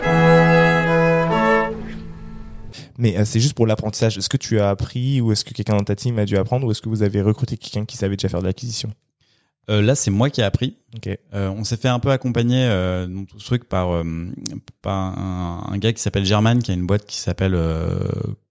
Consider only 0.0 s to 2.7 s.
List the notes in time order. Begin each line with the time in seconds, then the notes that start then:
0.00 E3 B3 G#4 E5
0.85 E4 B4
1.28 A3 A4 C#5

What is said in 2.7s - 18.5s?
Mais euh, c'est juste pour l'apprentissage. Est-ce que tu as appris ou est-ce que quelqu'un dans ta team a dû apprendre ou est-ce que vous avez recruté quelqu'un qui savait déjà faire de l'acquisition? Euh, là c'est moi qui ai appris. Euh, on s'est fait un peu accompagner euh, dans tout ce truc par, euh, par un, un gars qui s'appelle German, qui a une boîte qui s'appelle euh,